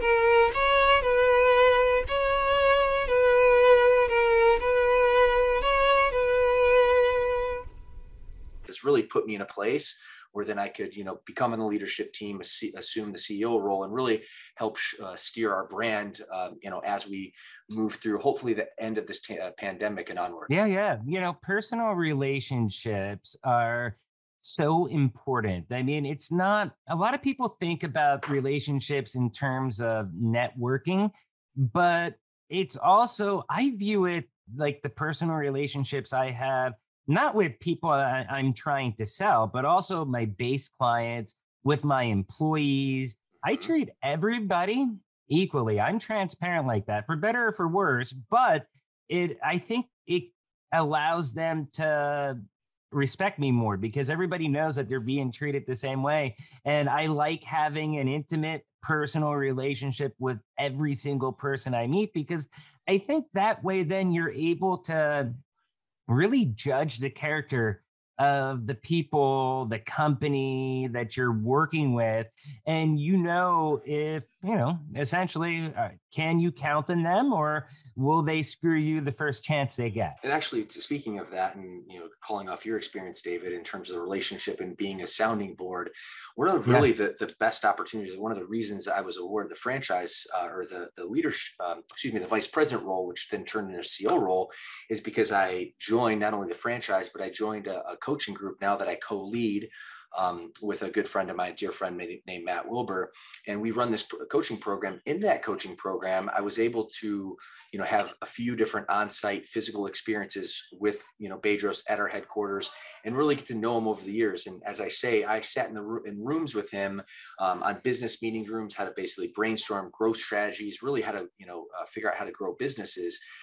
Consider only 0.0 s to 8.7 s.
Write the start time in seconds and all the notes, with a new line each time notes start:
0.00 A#4
0.54 C#5
1.01 B4
2.08 C#5
3.07 B4
4.08 A#4
4.60 B4
5.61 C#5
6.11 B4